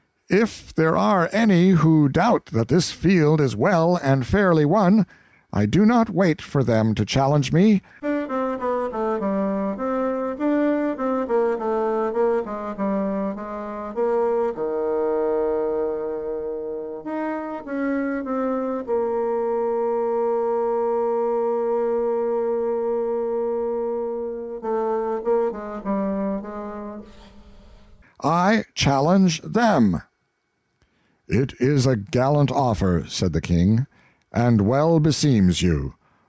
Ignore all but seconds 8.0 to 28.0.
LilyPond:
\new Staff \with { instrumentName = "bassoon" } { \time 4/4 \tempo 4 = 101 d'8 c'8 b8 a8 g4 c'4 | d'4 c'8 ais8 a4 ais8 gis8 | g4 gis4 ais4 dis4~ | dis2.~ dis16 dis'8.~ |
dis'16 cis'4 c'4 ais4.~ ais16~ | ais1~ | ais1 | a4 ais8 gis8 g4 gis4 | }